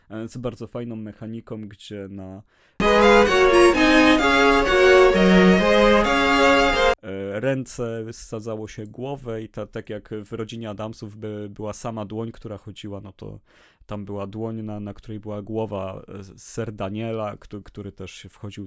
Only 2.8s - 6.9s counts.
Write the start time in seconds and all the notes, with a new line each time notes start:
2.80 G#3 G#4 B4 D#5
3.01 F5
3.25 A#3 F#4 C#5 F#5
3.50 F4 A#5
3.73 C4 D#4 D#5 G#5
4.17 C#4 G#4 C#5 F5
4.64 A#3 F#4 F#5
5.13 F#3 A#4 D#5
5.59 G#3 G#4 C5
6.03 C#4 C#5 F5
6.73 A#3 C5